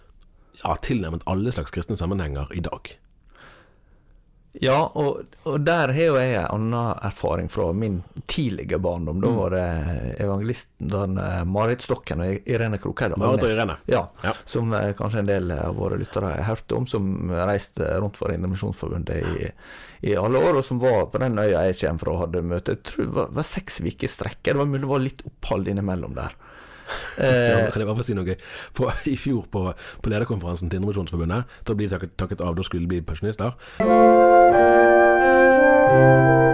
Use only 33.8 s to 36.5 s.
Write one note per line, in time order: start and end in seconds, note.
33.80 34.48 A3
33.80 35.55 F4
33.80 34.51 C5
33.87 34.51 F5
34.51 35.19 A#3
34.51 35.19 D5
34.51 36.54 G5
35.19 35.87 C4
35.19 36.23 C5
35.55 35.89 D4
35.87 36.54 C3
35.87 36.54 E4
36.24 36.54 A#4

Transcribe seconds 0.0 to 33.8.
ja, tilnærmet alle slags kristne sammenhenger i dag. Ja, og, og der har jo jeg en annen erfaring fra min tidlige barndom. Da Mm. var det evangelisten eh, Marit Stokken og Irene Krokheide Marit og Irene. Ja, Ja. som eh, kanskje en del av våre lyttere har hørt om, som reiste rundt for Indremisjonsforbundet i, i alle år, og som var på den øya jeg kommer fra og hadde møte. Jeg tror det var, var seks uker i strekk. Det var mulig det var litt opphold innimellom der. Ja, Eh, kan jeg bare få si noe? På, I fjor på, på lederkonferansen til Indremisjonsforbundet, da ble de takket, takket av, da skulle de bli pensjonister.